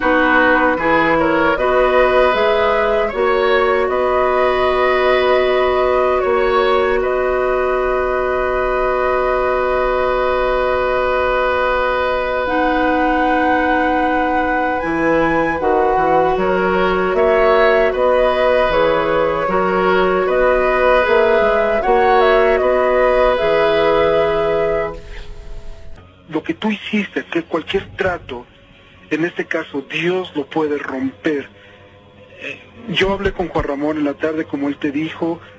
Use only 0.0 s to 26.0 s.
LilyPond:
<<
  \new Staff \with { instrumentName = "flute" } { \time 4/4 \tempo 4 = 77 b'4. cis''8 dis''4 e''4 | cis''4 dis''2. | cis''4 dis''2.~ | dis''1 |
fis''2. gis''4 | fis''4 cis''4 e''4 dis''4 | cis''2 dis''4 e''4 | fis''8 e''8 dis''4 e''2 | }
  \new Staff \with { instrumentName = "oboe" } { \time 4/4 fis'4 gis'8 ais'8 b'2 | cis''4 b'2. | cis''4 b'2.~ | b'1~ |
b'1~ | b'4 ais'4 cis''4 b'4~ | b'4 ais'4 b'2 | cis''4 b'2. | }
  \new Staff \with { instrumentName = "clarinet" } { \time 4/4 dis'4 e'4 fis'4 gis'4 | fis'1~ | fis'1~ | fis'1 |
dis'2. e'4 | fis'1 | gis'4 fis'2 gis'4 | fis'2 gis'2 | }
  \new Staff \with { instrumentName = "bassoon" } { \time 4/4 b4 e4 b4 gis4 | ais4 b2. | ais4 b2.~ | b1~ |
b2. e4 | dis8 e8 fis4 ais4 b4 | e4 fis4 b4 ais8 gis8 | ais4 b4 e2 | }
>>